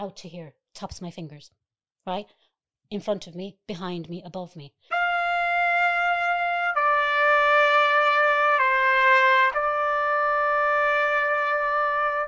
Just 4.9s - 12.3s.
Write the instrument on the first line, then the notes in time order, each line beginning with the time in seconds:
trumpet
4.91 F5
6.75 D5
8.58 C5
9.54 D5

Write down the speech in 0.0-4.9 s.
out to here, tops my fingers, right? In front of me, behind me, above me.